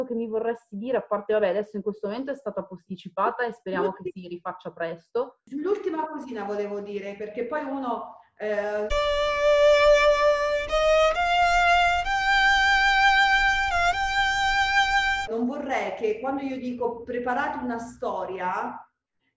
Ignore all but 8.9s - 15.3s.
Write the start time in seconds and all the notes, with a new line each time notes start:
8.90 D5
10.69 D#5
11.14 F5
12.04 G5
13.70 F5
13.93 G5